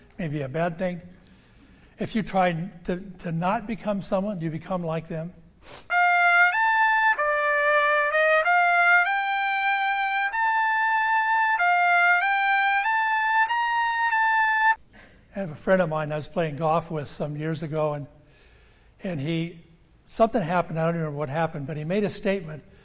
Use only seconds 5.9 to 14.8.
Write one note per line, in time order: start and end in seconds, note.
5.90 6.52 F5
6.52 7.15 A5
7.17 8.11 D5
8.11 8.42 D#5
8.44 9.05 F5
9.05 10.31 G5
10.32 11.58 A5
11.58 12.21 F5
12.21 12.84 G5
12.84 13.47 A5
13.48 14.11 A#5
14.11 14.74 A5